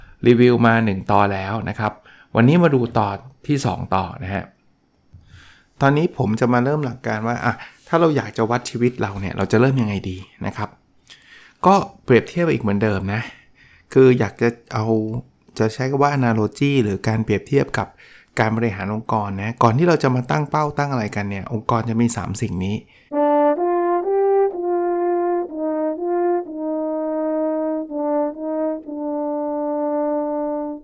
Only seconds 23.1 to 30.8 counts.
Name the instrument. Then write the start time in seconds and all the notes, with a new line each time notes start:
horn
23.11 D4
23.57 F4
24.03 G4
24.53 F4
25.49 D#4
25.96 F4
26.45 D#4
27.88 D4
28.33 D#4
28.86 D4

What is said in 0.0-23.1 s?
รีวิวมา 1 ตอนแล้วนะครับ วันนี้มาดูตอน ที่ 2 ต่อนะฮะ ตอนนี้ผมจะมาเริ่มหลักการว่าอะถ้าเราอยากจะวัดชีวิตเราเนี่ยเราจะเริ่มยังไงดีนะครับก็เปรียบเทียบอีกเหมือนเดิมนะคืออยากจะเอา จะใช้คำว่า analogy หรือการเปรียบเทียบกับ การบริหารองค์กรนะก่อนที่เราจะมาตั้งเป้าตั้งอะไรกันเนี่ยองค์กรจะมี 3 สิ่งนี้